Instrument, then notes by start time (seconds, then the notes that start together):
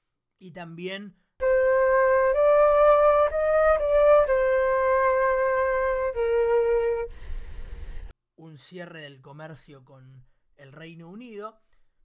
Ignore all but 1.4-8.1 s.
flute
1.40 C5
2.33 D5
3.30 D#5
3.79 D5
4.27 C5
6.14 A#4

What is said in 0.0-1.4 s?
y también